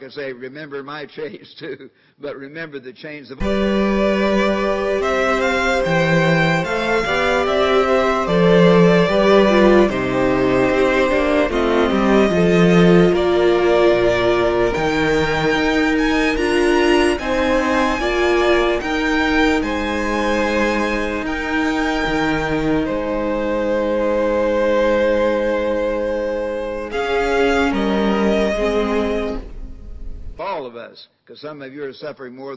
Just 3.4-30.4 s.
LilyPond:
<<
  \new Staff \with { instrumentName = "violin" } { \time 4/4 \tempo 4 = 74 d''2 e''8 f''8 g''4 | f''4 e''4 d''2 | c''2 dis''2 | d''2 g''4. gis''8 |
ais''4 gis''2 g''4 | gis''2 g''2 | gis''1~ | gis''4 f''4 dis''2 | }
  \new Staff \with { instrumentName = "violin" } { \time 4/4 b'2 c''2~ | c''8 d''4 c''4. b'4 | g'2 f'8 g'8 a'4 | ais'1~ |
ais'4 c''4 d''4 ais'4 | c''2 ais'2 | c''1~ | c''4 gis'4 ais'4 gis'4 | }
  \new Staff \with { instrumentName = "viola" } { \time 4/4 g'1 | a'8 g'4. a'4 g'8 f'8 | dis'4. d'8 c'4 f'4~ | f'2 dis'2 |
f'4 dis'4 f'4 dis'4~ | dis'1~ | dis'1~ | dis'4 cis'2 c'4 | }
  \new Staff \with { instrumentName = "cello" } { \time 4/4 g2 c'4 e4 | a8 b8 c'4 f4 g4 | c4 c'8 ais8 a8 g8 f4 | ais4 ais,4 dis4 dis'4 |
d'4 c'4 ais4 dis'4 | gis2 dis'4 dis4 | gis1~ | gis4 cis'4 g4 gis4 | }
>>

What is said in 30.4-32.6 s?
all of us, because some of you are suffering more